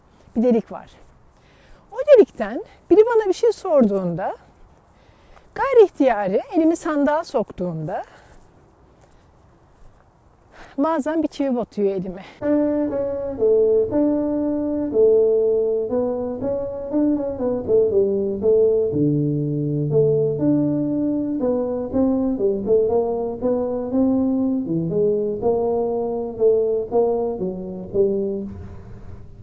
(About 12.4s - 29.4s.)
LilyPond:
\new Staff \with { instrumentName = "tuba" } { \time 4/4 \tempo 4 = 120 d'4 cis'4 a4 d'4~ | d'4 a2 b4 | cis'4 d'8 cis'8 b8 a8 g4 | a4 d2 a4 |
d'2 b4 c'4 | g8 a8 ais4 b4 c'4~ | c'8 e8 gis4 ais2 | a4 ais4 fis4 g4 | }